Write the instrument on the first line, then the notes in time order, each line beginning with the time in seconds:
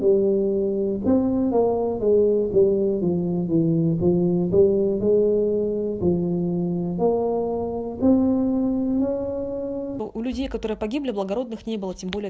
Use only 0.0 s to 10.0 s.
tuba
0.00 G3
1.05 C4
1.51 A#3
2.00 G#3
2.52 G3
3.00 F3
3.47 E3
4.00 F3
4.51 G3
5.00 G#3
6.00 F3
6.98 A#3
8.00 C4
9.00 C#4